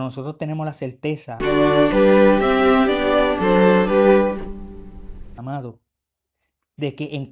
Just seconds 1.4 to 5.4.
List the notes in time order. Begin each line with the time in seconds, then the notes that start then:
1.40 D3 D4 F#4 D5
1.91 G3 G4 B4
2.39 C4 E5
2.87 B3 D4 D5
3.38 F#3 A4 C5
3.87 G3 G4 B4